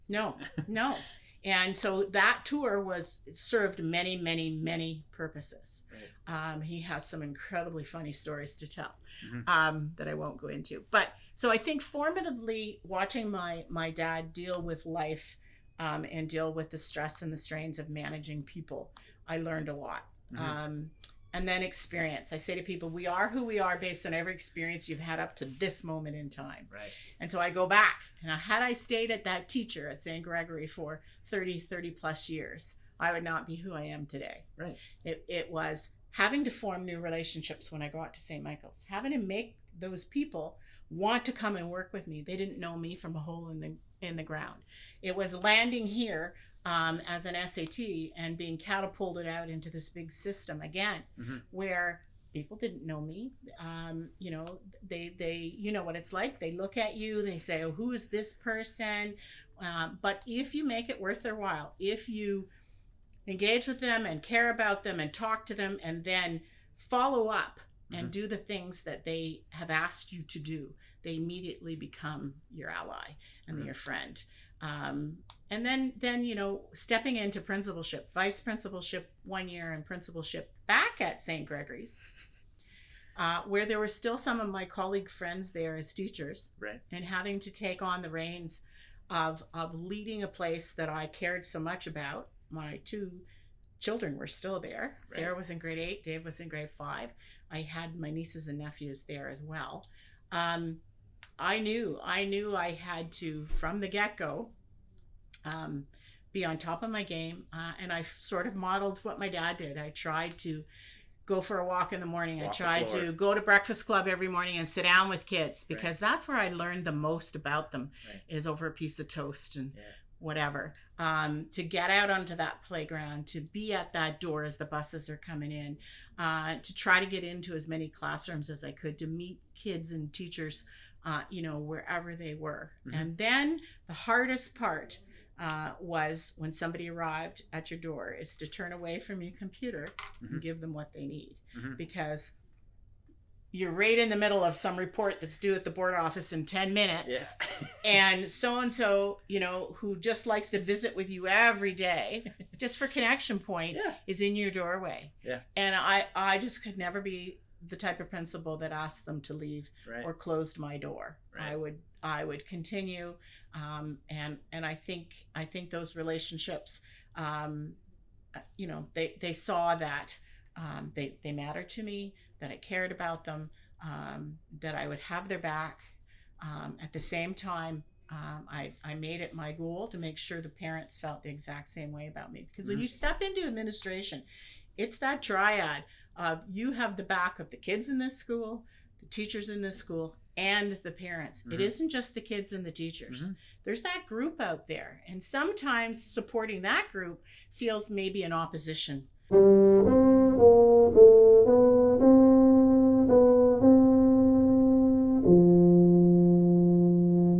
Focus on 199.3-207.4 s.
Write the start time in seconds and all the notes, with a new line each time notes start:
199.31 G3
199.85 C4
200.38 A#3
200.94 A3
201.45 B3
202.00 C4
203.08 B3
203.60 C4
205.26 F3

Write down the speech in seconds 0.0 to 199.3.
No, no. And so that tour was served many, many, many purposes. Right. Um, he has some incredibly funny stories to tell Mhm. um, that I won't go into. But so I think formatively watching my my dad deal with life um, and deal with the stress and the strains of managing people, I learned a lot. Mhm. Um, and then experience. I say to people, we are who we are based on every experience you've had up to this moment in time. Right. And so I go back. And had I stayed at that teacher at St. Gregory for 30, 30 plus years, I would not be who I am today. Right. It, it was having to form new relationships when I go out to St. Michael's, having to make those people want to come and work with me. They didn't know me from a hole in the in the ground. It was landing here um, as an SAT and being catapulted out into this big system again, Mhm. where people didn't know me. Um, you know, they they you know what it's like. They look at you, they say, "Oh, who is this person?" Um, but if you make it worth their while, if you engage with them and care about them and talk to them, and then follow up and Mhm. do the things that they have asked you to do, they immediately become your ally and your friend. Um, and then, then you know, stepping into principalship, vice principalship one year, and principalship back at St. Gregory's, uh, where there were still some of my colleague friends there as teachers, Right. and having to take on the reins of of leading a place that I cared so much about. My two children were still there. Sarah was in grade eight, Dave was in grade five. I had my nieces and nephews there as well. Um, I knew, I knew I had to, from the get go, um, be on top of my game. Uh, and I sort of modeled what my dad did. I tried to go for a walk in the morning. I Walk the tried to go to breakfast club every morning and sit down with kids because that's where I learned the most about them Right. is over a piece of toast and Yeah. Whatever. Um, to get out onto that playground, to be at that door as the buses are coming in, uh, to try to get into as many classrooms as I could, to meet kids and teachers, uh, you know, wherever they were. Mhm. And then the hardest part uh, was when somebody arrived at your door is to turn away from your computer Mhm. and give them what they need Mhm. because you're right in the middle of some report that's due at the board office in 10 minutes Yeah. and so and so you know who just likes to visit with you every day just for connection point yeah. is in your doorway Yeah. and i i just could never be the type of principal that asked them to leave Right. or closed my door Right. i would i would continue um, and and i think i think those relationships um, uh, you know they they saw that um, they they matter to me that i cared about them um, that i would have their back um, at the same time um, I, I made it my goal to make sure the parents felt the exact same way about me because when Mhm. you step into administration it's that triad of you have the back of the kids in this school the teachers in this school and the parents it Mhm. isn't just the kids and the teachers Mhm. there's that group out there and sometimes supporting that group feels maybe in opposition